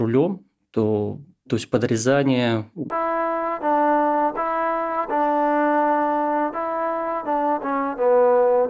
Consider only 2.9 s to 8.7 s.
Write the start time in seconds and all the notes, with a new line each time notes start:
2.90 E4
3.61 D4
4.36 E4
5.09 D4
6.52 E4
7.24 D4
7.62 C#4
7.97 B3